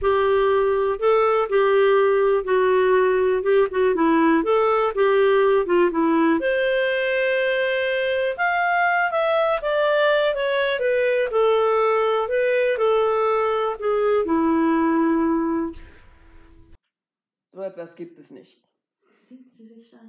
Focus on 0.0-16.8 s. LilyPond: \new Staff \with { instrumentName = "clarinet" } { \time 4/4 \tempo 4 = 122 g'2 a'4 g'4~ | g'4 fis'2 g'8 fis'8 | e'4 a'4 g'4. f'8 | e'4 c''2.~ |
c''4 f''4. e''4 d''8~ | d''4 cis''4 b'4 a'4~ | a'4 b'4 a'2 | gis'4 e'2. | }